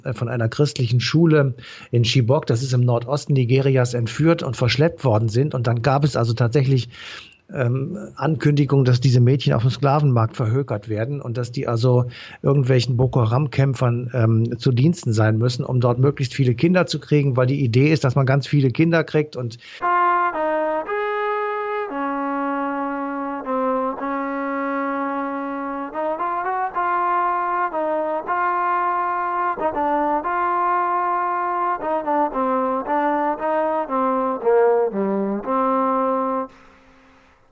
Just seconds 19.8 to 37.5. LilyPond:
\new Staff \with { instrumentName = "trombone" } { \time 4/4 \tempo 4 = 115 f'4 dis'4 gis'2 | cis'2. c'4 | cis'2.~ cis'8. dis'16~ | dis'16 f'8 fis'8 f'2 dis'8.~ |
dis'16 f'2~ f'8 dis'16 d'4 | f'2. dis'8 d'8 | c'4 d'4 dis'4 c'4 | ais4 g4 c'2 | }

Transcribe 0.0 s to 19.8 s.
äh, von einer christlichen Schule in Chibok, das ist im Nordosten Nigerias, entführt und verschleppt worden sind. Und dann gab es also tatsächlich ähm, Ankündigung, dass diese Mädchen auf dem Sklavenmarkt verhökert werden und dass die also irgendwelchen Boko Haram-Kämpfern ähm, zu Diensten sein müssen, um dort möglichst viele Kinder zu kriegen, weil die Idee ist, dass man ganz viele Kinder kriegt und